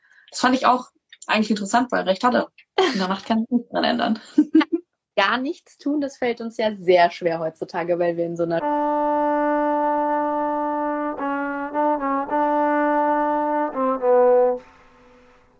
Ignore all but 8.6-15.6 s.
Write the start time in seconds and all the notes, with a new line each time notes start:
8.60 D4
11.18 C#4
11.72 D4
11.98 C#4
12.29 D4
13.73 C4
13.99 B3